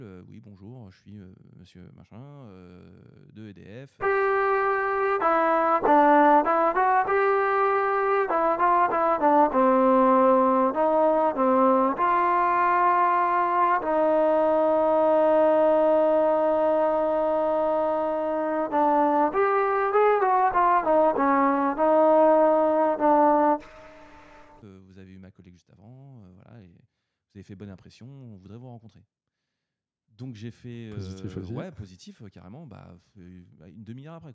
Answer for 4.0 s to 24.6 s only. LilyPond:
\new Staff \with { instrumentName = "trombone" } { \time 4/4 \tempo 4 = 98 g'2 e'4 d'4 | e'8 fis'8 g'2 e'8 f'8 | e'8 d'8 c'2 dis'4 | c'4 f'2. |
dis'1~ | dis'1 | d'4 g'4 gis'8 fis'8 f'8 dis'8 | cis'4 dis'2 d'4 | }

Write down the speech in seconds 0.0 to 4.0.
euh, oui, bonjour, je suis euh, monsieur machin euh, de EDF.